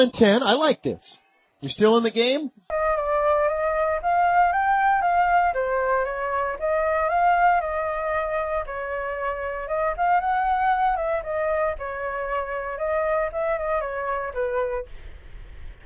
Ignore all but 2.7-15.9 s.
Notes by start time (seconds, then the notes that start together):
2.70 D#5
2.96 D5
3.48 D#5
4.02 F5
4.52 G5
5.01 F5
5.54 C5
6.04 C#5
6.59 D#5
7.09 F5
7.60 D#5
8.66 C#5
9.68 D#5
9.97 F5
10.20 F#5
10.96 E5
11.23 D#5
11.78 C#5
12.77 D#5
13.32 E5
13.58 D#5
13.80 C#5
14.34 B4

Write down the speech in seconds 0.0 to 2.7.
and 10. I like this. You're still in the game.